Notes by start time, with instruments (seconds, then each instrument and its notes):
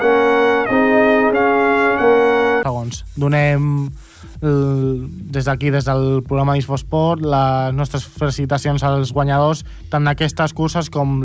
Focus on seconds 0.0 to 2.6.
0.00 tuba A#3, trombone C#4, horn A#4, trumpet F#5
0.65 tuba C4, trombone D#4, horn G#4, trumpet D#5
1.29 tuba C#4, trombone C#4, trumpet F5
1.97 tuba A#3, horn A#4, trumpet F#5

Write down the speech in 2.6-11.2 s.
segons. Donem des d'aquí, des del programa d'Infosport, les nostres felicitacions als guanyadors tant d'aquestes curses com